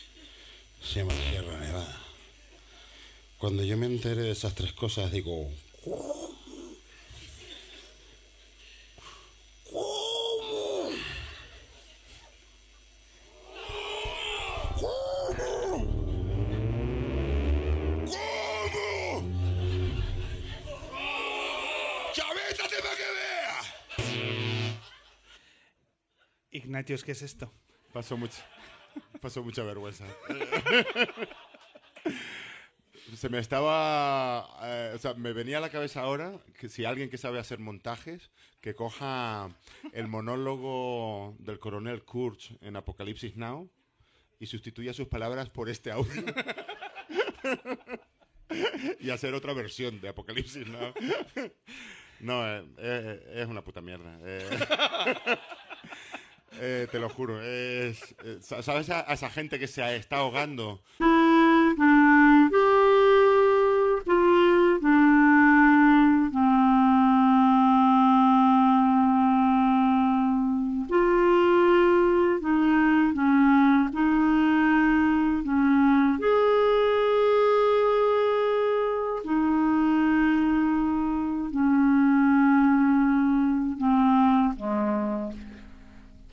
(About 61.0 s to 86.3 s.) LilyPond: \new Staff \with { instrumentName = "clarinet" } { \time 4/4 \tempo 4 = 79 e'4 d'4 g'2 | f'4 d'2 c'4~ | c'1~ | c'4 f'2 dis'4 |
cis'4 dis'2 cis'4 | gis'1 | dis'2. cis'4~ | cis'2 c'4 gis4 | }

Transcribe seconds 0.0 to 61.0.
se llama Sierra Nevada. Cuando yo me enteré de esas tres cosas digo. Ignatius, ¿qué es esto? Pasó mucha, pasó mucha vergüenza. Se me estaba. eh, o sea, me venía a la cabeza ahora que si alguien que sabe hacer montajes, que coja el monólogo del coronel Kurtz en Apocalipsis Now y sustituya sus palabras por este audio. y hacer otra versión de Apocalipsis Now. No, eh, eh, es una puta mierda. Eh. Te lo juro. Es, sa- ¿Sabes a, a esa gente que se está ahogando,